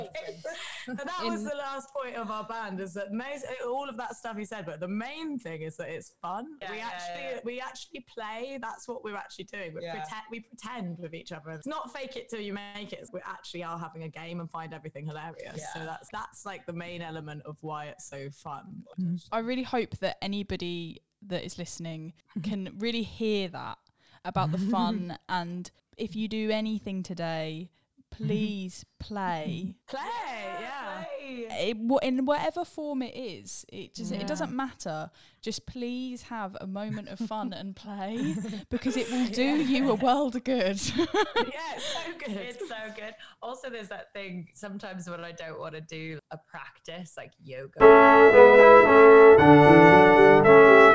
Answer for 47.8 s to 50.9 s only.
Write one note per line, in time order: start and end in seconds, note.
47.80 48.31 A3
47.80 48.32 C#4
47.80 48.33 A4
47.80 49.37 E5
48.31 48.84 G#3
48.31 48.58 B3
48.31 48.85 B4
48.59 48.85 E4
48.84 49.37 A3
48.84 49.38 C#4
48.84 50.67 A4
49.37 49.64 D3
49.37 50.44 D4
49.37 50.42 F#5
49.66 49.90 E3
49.90 50.16 F#3
50.16 50.42 G3
50.42 50.94 A3
50.42 50.94 C#4
50.42 50.94 E5
50.67 50.93 G4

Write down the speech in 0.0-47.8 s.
ravens. And that In- was the last point of our band. Is that most all of that stuff you said, but the main thing is that it's fun. Yeah, we yeah, actually yeah. we actually play. That's what we're actually doing. We Yeah. pretend we pretend with each other. It's not fake it till you make it. We actually are having a game and find everything hilarious. So that's that's like the main element of why it's so fun. Mm. I really hope that anybody that is listening can really hear that about the fun. And if you do anything today, mm-hmm. please play Play, yeah. it, in whatever form it is. It just Yeah. it doesn't matter. Just please have a moment of fun and play because it will do you a world of good. yeah, it's so good. It's so good. Also, there's that thing sometimes when I don't want to do a practice like yoga